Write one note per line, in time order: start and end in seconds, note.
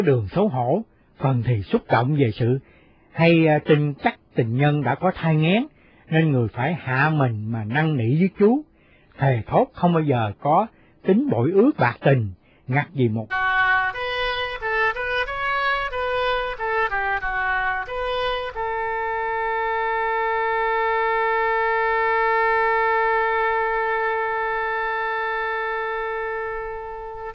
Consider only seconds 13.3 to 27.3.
13.30 13.93 F#4
13.93 14.59 B4
14.61 14.93 A4
14.95 15.26 B4
15.26 15.91 C#5
15.91 16.56 B4
16.58 16.90 A4
16.90 17.20 G4
17.20 17.86 F#4
17.87 18.52 B4
18.55 27.34 A4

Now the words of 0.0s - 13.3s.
đường xấu hổ, phần thì xúc động về sự hay à, tin chắc tình nhân đã có thai ngén, nên người phải hạ mình mà năn nỉ với chú, thề thốt không bao giờ có tính bội ước bạc tình, ngặt gì một